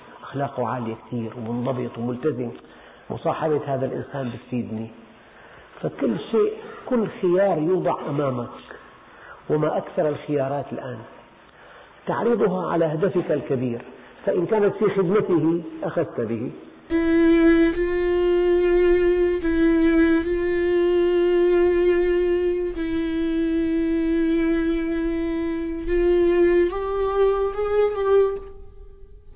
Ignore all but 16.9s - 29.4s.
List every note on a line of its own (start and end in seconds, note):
16.90 17.73 E4
17.74 19.40 F4
19.42 20.24 E4
20.24 22.74 F4
22.74 25.87 E4
25.87 26.70 F4
26.70 27.53 G4
27.54 27.95 G#4
27.95 28.36 G4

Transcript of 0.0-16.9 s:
أخلاقه عالية كثير ومنضبط وملتزم. مصاحبة هذا الإنسان بتفيدني. فكل شيء كل خيار يوضع أمامك وما أكثر الخيارات الآن. تعرضها على هدفك الكبير. فإن كانت في خدمته أخذت به.